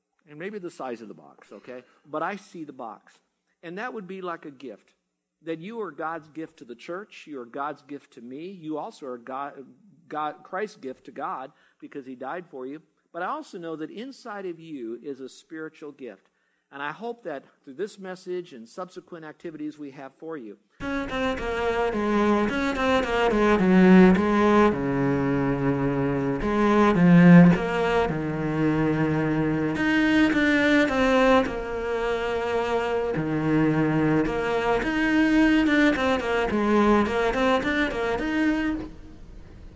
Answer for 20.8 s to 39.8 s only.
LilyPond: \new Staff \with { instrumentName = "cello" } { \time 4/4 \tempo 4 = 107 cis'8 c'8 ais4 gis4 cis'8 c'8 | ais8 gis8 fis4 gis4 cis4~ | cis2 gis4 f4 | ais4 dis2. |
dis'4 d'4 c'4 ais4~ | ais2 dis2 | ais4 dis'4. d'8 c'8 ais8 | gis4 ais8 c'8 d'8 ais8 dis'4 | }